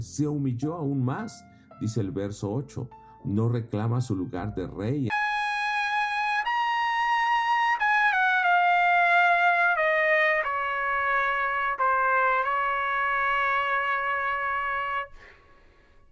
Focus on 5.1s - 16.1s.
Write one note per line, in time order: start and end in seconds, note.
5.10 6.43 G#5
6.45 7.78 A#5
7.79 8.12 G#5
8.12 8.43 F#5
8.43 9.76 F5
9.76 10.42 D#5
10.44 11.77 C#5
11.78 12.43 C5
12.43 15.10 C#5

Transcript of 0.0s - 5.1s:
se humilló aún más, dice el verso 8, no reclama su lugar de rey